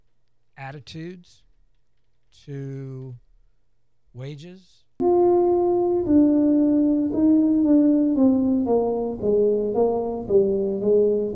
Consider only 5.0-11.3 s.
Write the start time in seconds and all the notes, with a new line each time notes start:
5.00 F4
6.05 D4
7.13 D#4
7.63 D4
8.15 C4
8.66 A#3
9.21 G#3
9.74 A#3
10.28 G3
10.80 G#3